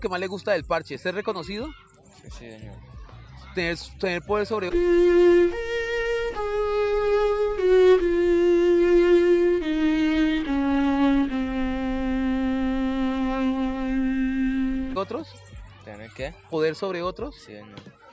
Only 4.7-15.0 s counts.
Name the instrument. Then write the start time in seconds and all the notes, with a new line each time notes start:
viola
4.72 F4
5.51 A#4
6.34 G#4
7.58 F#4
7.99 F4
9.61 D#4
10.46 C#4
11.29 C4